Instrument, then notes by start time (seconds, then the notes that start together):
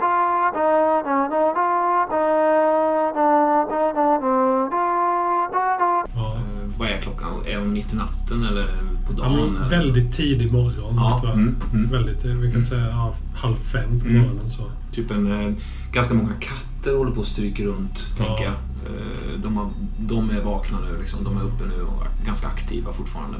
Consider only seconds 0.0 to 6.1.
trombone
0.00 F4
0.54 D#4
1.04 C#4
1.29 D#4
1.55 F4
2.11 D#4
3.14 D4
3.70 D#4
3.94 D4
4.20 C4
4.70 F4
5.53 F#4
5.78 F4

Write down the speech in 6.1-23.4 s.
Ja. Eh, vad är klockan? Är hon mitt i natten eller på ja, dagen? eller? väldigt tidig morgon Ja, tror jag. mm, mm. Väldigt, eh, vi kan säga ja, halv fem på Mm. morgonen så. Typ en... Ganska många katter håller på och stryker runt, Ja. tänker jag. De, har, de är vakna nu liksom. De är uppe nu och ganska aktiva fortfarande.